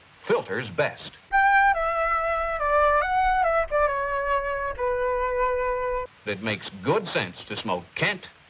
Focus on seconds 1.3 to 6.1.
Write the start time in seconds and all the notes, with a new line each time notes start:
1.31 G5
1.74 E5
2.59 D5
3.01 F#5
3.43 E5
3.71 D5
3.87 C#5
4.76 B4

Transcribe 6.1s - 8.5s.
It makes good sense to smoke Kent